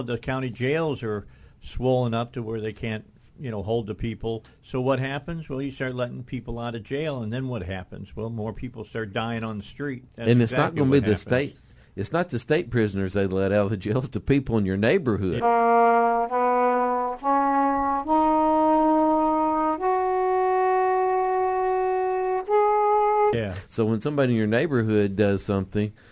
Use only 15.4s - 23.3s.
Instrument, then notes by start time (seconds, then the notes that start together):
saxophone
15.40 A#3
16.28 B3
17.19 C#4
18.04 D#4
19.77 F#4
22.47 G#4